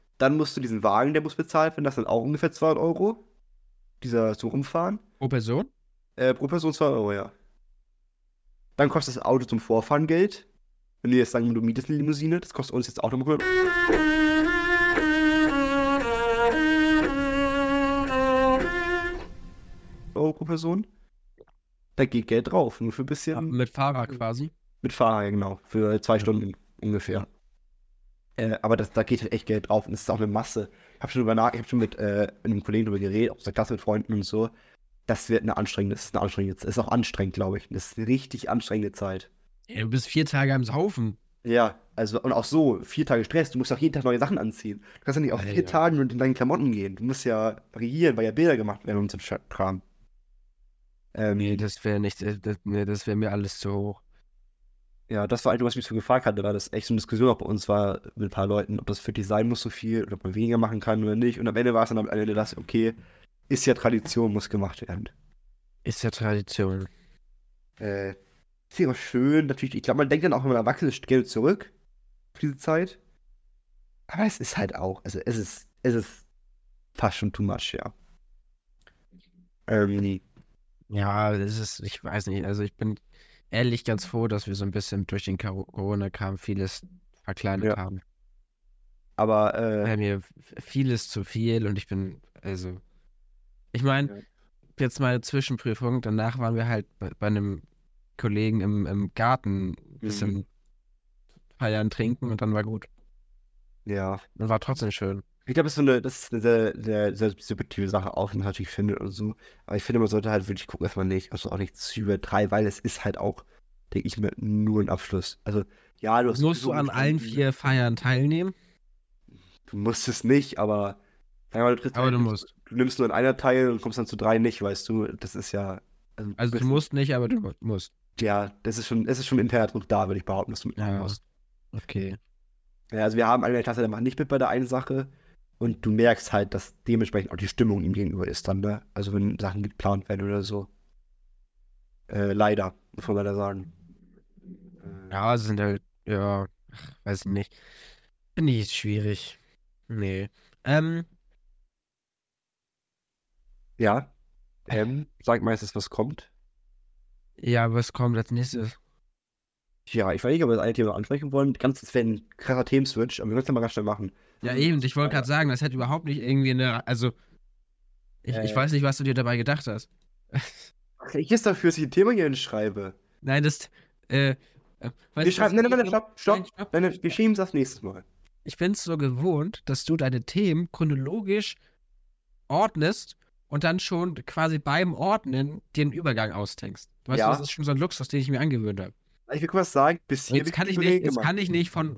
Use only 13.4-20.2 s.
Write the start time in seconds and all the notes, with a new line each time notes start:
13.40 F#4
13.66 F4
13.96 D#4
14.44 F4
14.98 D#4
15.49 C#4
16.00 A#3
16.52 D#4
17.05 C#4
18.07 C4
18.62 F4